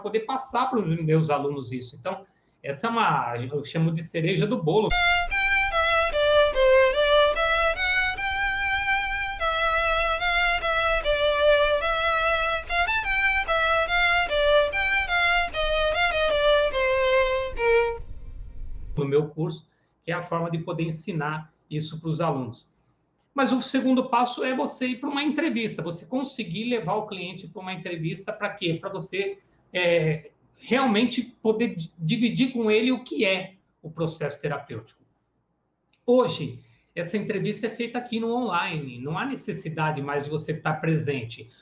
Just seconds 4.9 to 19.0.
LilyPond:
\new Staff \with { instrumentName = "violin" } { \time 4/4 \tempo 4 = 147 f''4 g''4 e''4 d''4 | c''4 d''4 e''4 fis''4 | g''2. e''4~ | e''4 f''4 e''4 d''4~ |
d''4 e''2 f''8 a''8 | g''4 e''4 f''4 d''4 | g''4 f''4 dis''4 f''8 dis''8 | d''4 c''2 ais'4 | }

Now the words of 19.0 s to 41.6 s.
no meu curso, que é a forma de poder ensinar isso para os alunos. Mas o segundo passo é você ir para uma entrevista, você conseguir levar o cliente para uma entrevista para quê? Para você é, realmente poder dividir com ele o que é o processo terapêutico. Hoje, essa entrevista é feita aqui no online, não há necessidade mais de você estar presente.